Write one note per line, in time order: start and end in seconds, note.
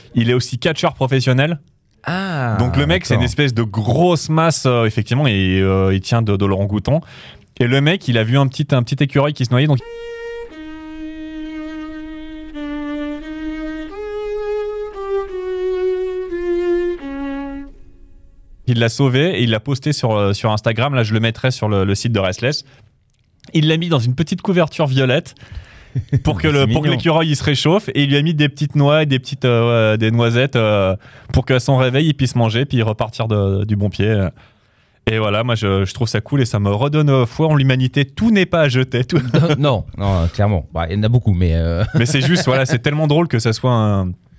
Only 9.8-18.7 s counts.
9.80 10.48 A#4
10.50 12.53 D#4
12.53 13.21 D4
13.21 13.89 D#4
13.90 14.92 G#4
14.94 15.28 G4
15.28 16.30 F#4
16.30 16.98 F4
16.99 17.67 C#4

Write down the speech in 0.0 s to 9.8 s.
Il est aussi catcheur professionnel. Ah. Donc le mec, c'est une espèce de grosse masse, effectivement, et il tient de, de Laurent Gouton. Et le mec, il a vu un petit, un petit écureuil qui se noyait, donc